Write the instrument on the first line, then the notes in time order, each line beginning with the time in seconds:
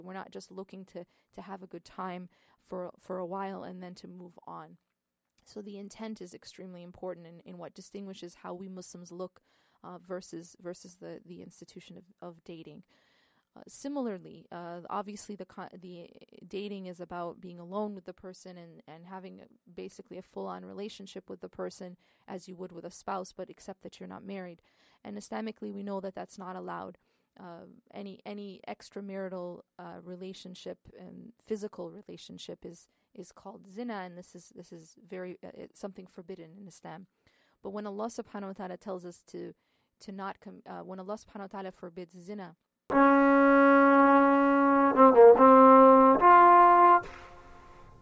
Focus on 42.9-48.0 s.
trombone
42.90 C#4
44.94 C4
45.13 A#3
45.37 C4
46.20 F4